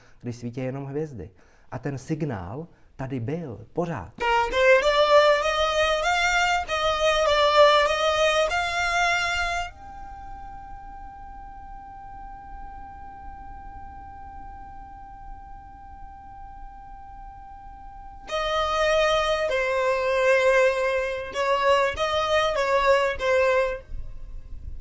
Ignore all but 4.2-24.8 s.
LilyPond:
\new Staff \with { instrumentName = "violin" } { \time 4/4 \tempo 4 = 98 ais'8 c''8 d''4 dis''4 f''4 | dis''4 d''4 dis''4 f''4~ | f''4 g''2.~ | g''1~ |
g''1~ | g''2. dis''4~ | dis''4 c''2. | cis''4 dis''4 cis''4 c''4 | }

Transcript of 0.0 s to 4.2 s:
když svítí jenom hvězdy. A ten signál tady byl pořád.